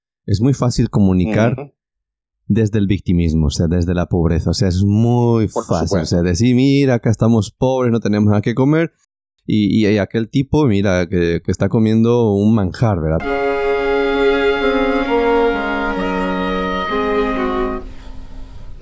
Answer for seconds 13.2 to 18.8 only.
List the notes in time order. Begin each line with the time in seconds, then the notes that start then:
13.20 C#4 G#4 F5
13.26 C#3
14.13 C#4
14.60 C4
15.06 A#3 A#4
15.52 G#3
15.95 F#3 D#5
16.88 G#3 C4 G#4
17.36 F#4